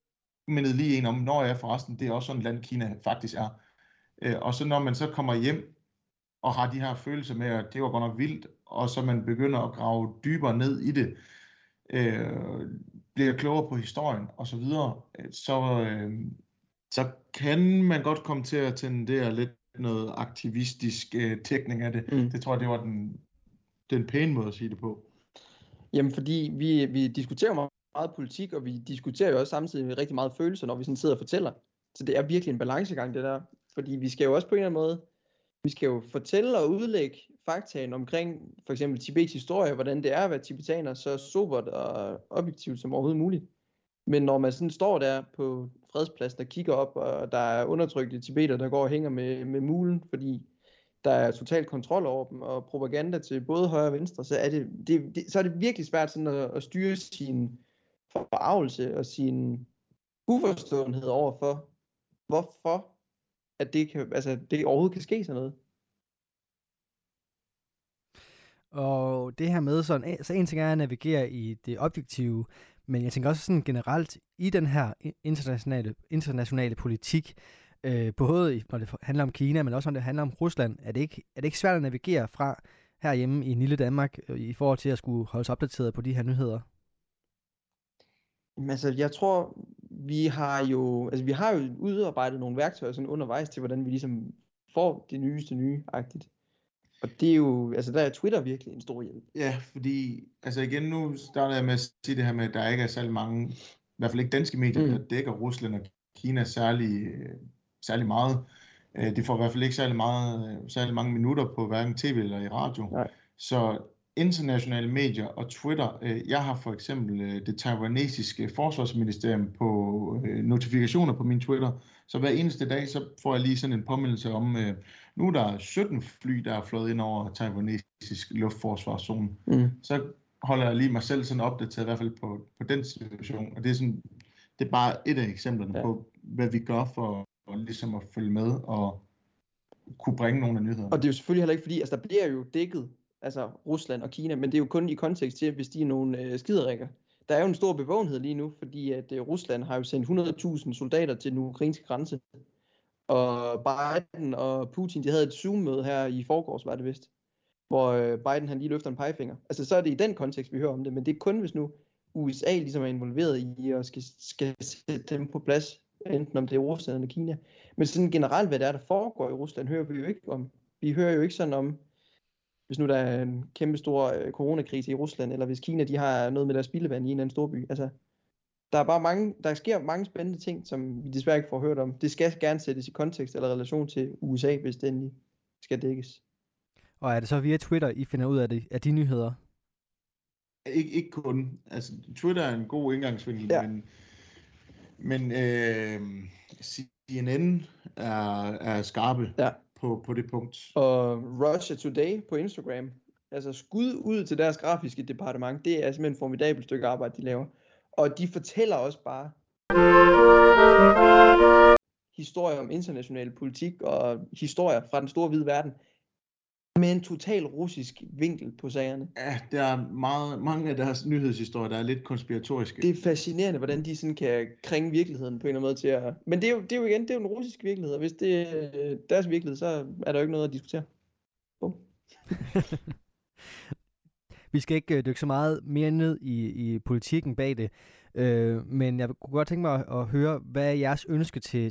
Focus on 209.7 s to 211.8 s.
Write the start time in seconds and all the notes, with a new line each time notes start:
209.70 F3 F4 A4 C5
210.11 A#3 A#4 D5
210.54 A3 G4 D#5
210.77 G3
210.93 A3 F4 C5 F5
211.37 A#3 A#4 D5